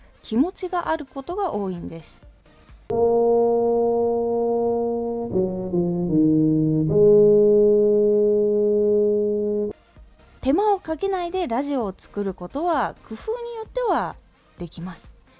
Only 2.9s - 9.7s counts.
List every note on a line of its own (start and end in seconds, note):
2.90 5.30 A#3
5.32 5.71 F#3
5.71 6.08 F3
6.08 6.88 D#3
6.89 9.69 G#3